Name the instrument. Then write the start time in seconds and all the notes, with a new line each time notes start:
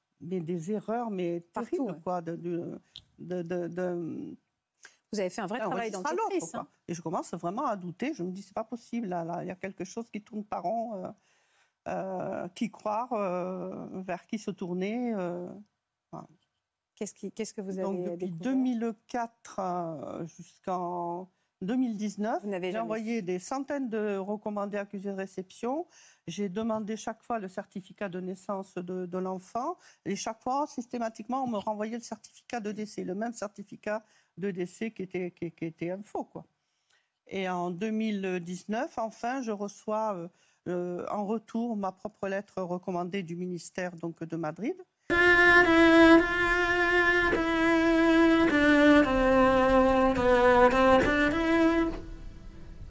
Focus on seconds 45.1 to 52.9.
cello
45.10 F4
45.65 E4
46.19 F4
47.35 E4
48.50 D4
49.04 C4
50.16 B3
50.71 C4
51.05 D4
51.31 E4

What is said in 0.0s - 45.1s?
mais des erreurs, mais partout, quoi. De, Vous avez fait un vrai travail d'entreprise. Hein. Et je commence vraiment à douter. Je me dis, c'est pas possible. Là, il y a quelque chose qui tourne par an. Euh, qui croire, vers qui se tourner. Qu'est-ce, qui, qu'est-ce que vous avez Donc, depuis 2004 jusqu'en 2019, j'ai envoyé des centaines de recommandés accusés de réception. J'ai demandé chaque fois le certificat de naissance de, l'enfant. Et chaque fois, systématiquement, on me renvoyait le certificat de décès, le même certificat de décès qui était, qui, était un faux. Quoi. Et en 2019, enfin, je reçois euh, euh, en retour ma propre lettre recommandée du ministère donc, de Madrid.